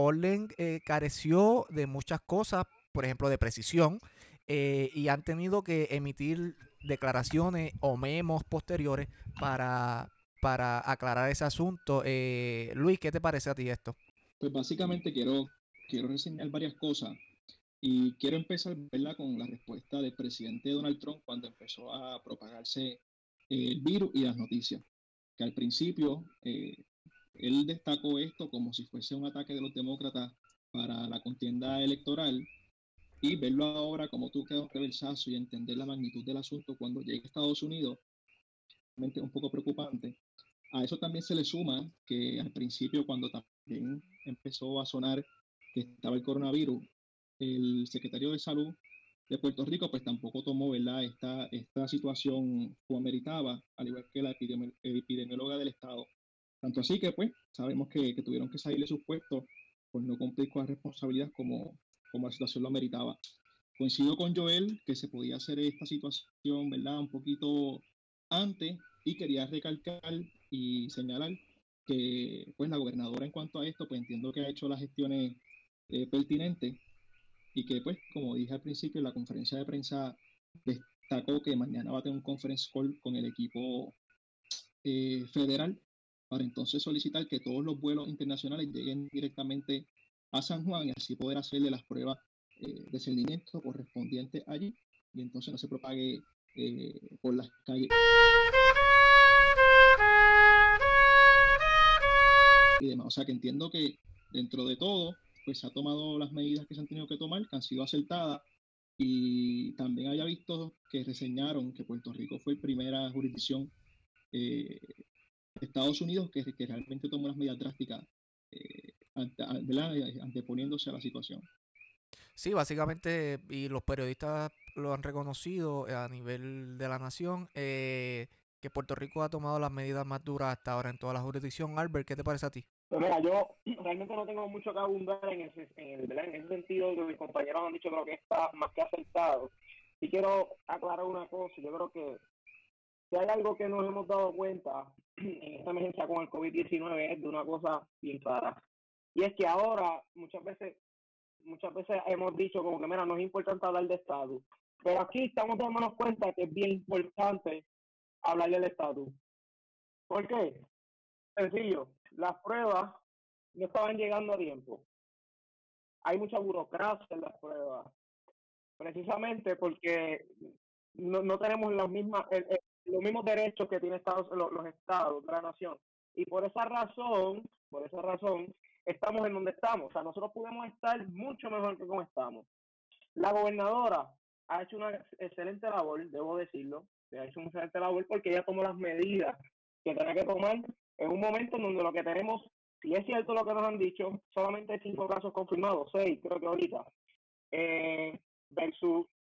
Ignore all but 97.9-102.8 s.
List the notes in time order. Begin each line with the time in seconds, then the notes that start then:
97.90 A#4
98.52 C5
98.74 C#5
99.56 C5
99.98 G#4
100.80 C#5
101.59 D#5
102.01 C#5